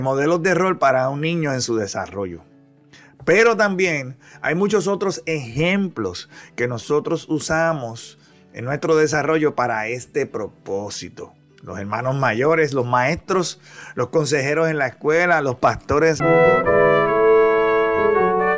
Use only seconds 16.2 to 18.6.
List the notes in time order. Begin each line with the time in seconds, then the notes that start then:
16.20 E3 B3 G#4 E5
16.43 F#3 A#4
16.62 G#3 E4 B4 D5
17.07 A3 A4 C#5
17.97 G#3
18.14 F#3 F#4
18.38 D5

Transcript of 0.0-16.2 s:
modelos de rol para un niño en su desarrollo. Pero también hay muchos otros ejemplos que nosotros usamos en nuestro desarrollo para este propósito los hermanos mayores, los maestros, los consejeros en la escuela, los pastores